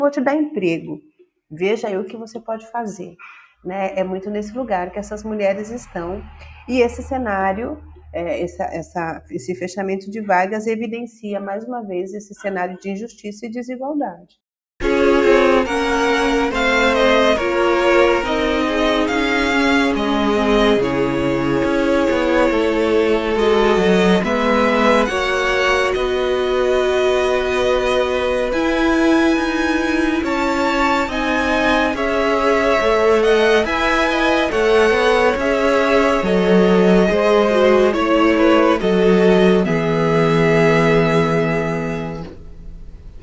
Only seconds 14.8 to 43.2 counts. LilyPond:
<<
  \new Staff \with { instrumentName = "violin" } { \time 4/4 \tempo 4 = 70 cis''4 fis''4 f''8 dis''8 cis''4 | dis''4 f''4 dis''4 cis''4~ | cis''2 dis''4 e''4 | fis''4 dis''2. |
gis''2 a''4 gis''4 | e''4. fis''8 gis''4 fis''4 | e''4 dis''2 cis''4 | dis''4 e''2. | }
  \new Staff \with { instrumentName = "violin" } { \time 4/4 gis'4 ais'4 c''4 ais'4~ | ais'8 gis'2.~ gis'8~ | gis'4 a'2 b'4 | cis''4 b'2.~ |
b'2 cis''4 dis''4 | cis''4. dis''8 e''8 dis''8 cis''4~ | cis''2 c''4 cis''8 b'8 | a'4 gis'2. | }
  \new Staff \with { instrumentName = "viola" } { \time 4/4 f'4 cis'4 c'4 f'4 | dis'4. cis'4 c'8 e'4~ | e'2 fis'4 b4 | fis'1 |
e'2. dis'4 | gis'4 a'4 b'4 a'4 | gis'4 a'4 gis'8 fis'8 e'4 | fis'4 b2. | }
  \new Staff \with { instrumentName = "cello" } { \time 4/4 cis'8 c'8 ais4 a4 ais4 | c'4 cis'4 gis4 cis4 | cis'8 b8 a4 gis8 fis8 gis4 | ais4 b2. |
e'4 dis'4 cis'4 c'4 | cis'4 a4 e'4 a8 b8 | cis'4 fis4 gis4 a4 | fis4 e2. | }
>>